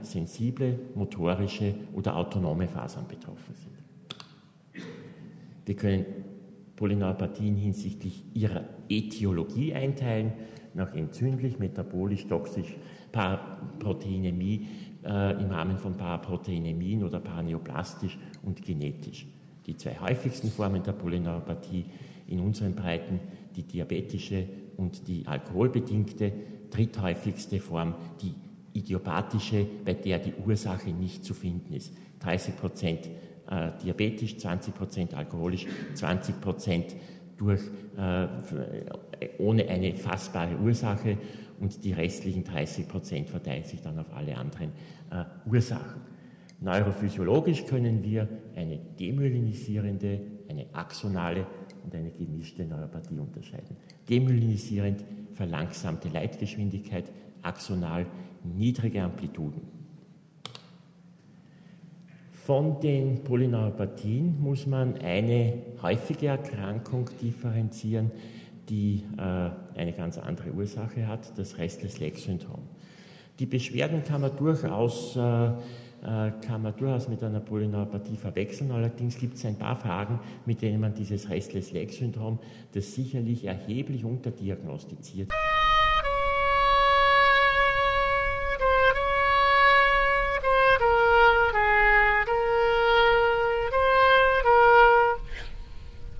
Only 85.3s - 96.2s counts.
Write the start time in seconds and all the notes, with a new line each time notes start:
85.30 D#5
86.03 C#5
88.59 C5
88.94 C#5
90.42 C5
90.79 A#4
91.53 G#4
92.26 A#4
93.71 C5
94.44 A#4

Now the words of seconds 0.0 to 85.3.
sensible, motorische oder autonome Fasern betroffen sind. Wir können Polyneuropathien hinsichtlich ihrer Ätiologie einteilen, nach entzündlich, metabolisch, toxisch, Paraproteinämie äh, im Rahmen von Paraproteinemien oder paraneoplastisch und genetisch. Die zwei häufigsten Formen der Polyneuropathie in unseren Breiten, die diabetische und die alkoholbedingte, dritthäufigste Form, die idiopathische, bei der die Ursache nicht zu finden ist. 30 Prozent äh, diabetisch, 20 Prozent alkoholisch, 20 Prozent durch, äh, ohne eine fassbare Ursache und die restlichen 30 Prozent verteilen sich dann auf alle anderen äh, Ursachen. Neurophysiologisch können wir eine demyelinisierende, eine axonale und eine gemischte Neuropathie unterscheiden. Demyelinisierend verlangsamte Leitgeschwindigkeit, axonal niedrige Amplituden. Von den Polyneuropathien muss man eine häufige Erkrankung differenzieren, die äh, eine ganz andere Ursache hat, das Restless-Leg-Syndrom. Die Beschwerden kann man durchaus äh, kann man durchaus mit einer Polyneuropathie verwechseln. Allerdings gibt es ein paar Fragen, mit denen man dieses Restless-Leg-Syndrom, das sicherlich erheblich unterdiagnostiziert